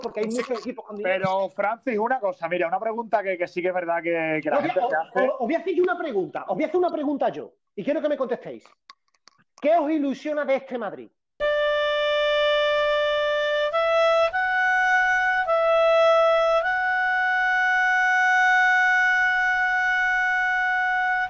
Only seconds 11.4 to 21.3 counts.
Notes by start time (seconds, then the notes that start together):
11.40 D5
13.71 E5
14.32 F#5
15.45 E5
16.62 F#5